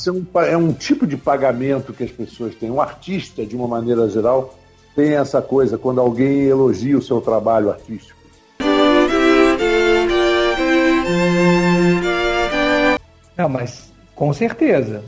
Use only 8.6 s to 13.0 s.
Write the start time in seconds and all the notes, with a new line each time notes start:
8.60 B3 D4 G4 D5
8.88 F4
9.07 C4 E4 G4 E5
9.58 A3 F4 A4 F5
10.08 A#3 D5 G5
10.56 C4 E4 C5
11.04 F3 F4 A5
12.01 A#3 D5 F5
12.51 B3 D4 G5